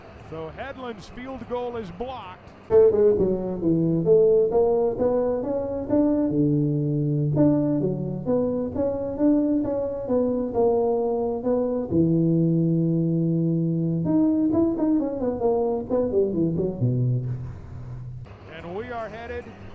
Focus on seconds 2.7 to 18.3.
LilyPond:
\new Staff \with { instrumentName = "tuba" } { \time 4/4 \tempo 4 = 132 a8 gis8 fis4 e4 a4 | ais4 b4 cis'4 d'4 | d2~ d16 d'4 fis8.~ | fis16 b4 cis'4 d'4 cis'8.~ |
cis'16 b4 ais2 b8.~ | b16 e2.~ e8.~ | e4 dis'4 e'8 dis'8 cis'8 b8 | ais4 b8 g8 e8 fis8 b,4 | }